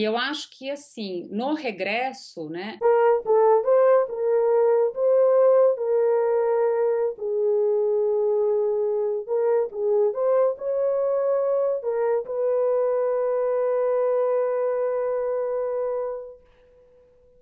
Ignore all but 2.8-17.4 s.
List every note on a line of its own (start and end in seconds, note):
2.81 3.24 A#4
3.25 3.64 A4
3.64 4.06 C5
4.08 4.94 A#4
4.94 5.77 C5
5.77 7.15 A#4
7.18 9.26 G#4
9.26 9.69 A#4
9.71 10.13 G#4
10.13 10.56 C5
10.58 11.82 C#5
11.82 12.25 A#4
12.25 16.40 B4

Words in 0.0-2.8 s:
eu acho que, assim, no regresso né,